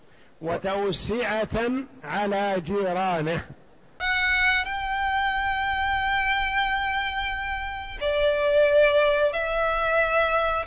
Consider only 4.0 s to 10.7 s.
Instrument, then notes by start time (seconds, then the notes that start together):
violin
4.00 F#5
4.65 G5
8.00 D5
9.32 E5